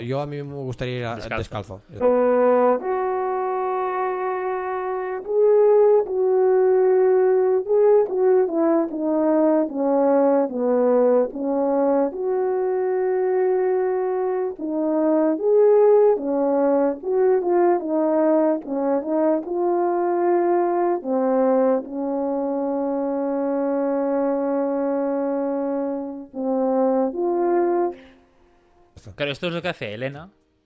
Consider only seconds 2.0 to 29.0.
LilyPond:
\new Staff \with { instrumentName = "horn" } { \time 4/4 \tempo 4 = 74 b4 fis'2. | gis'4 fis'2 gis'8 fis'8 | e'8 dis'4 cis'4 b4 cis'8~ | cis'8 fis'2. dis'8~ |
dis'8 gis'4 cis'4 fis'8 f'8 dis'8~ | dis'8 cis'8 dis'8 f'2 c'8~ | c'8 cis'2.~ cis'8~ | cis'2 c'4 f'4 | }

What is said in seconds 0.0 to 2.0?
Yo a mí me gustaría ir a- Descalzo.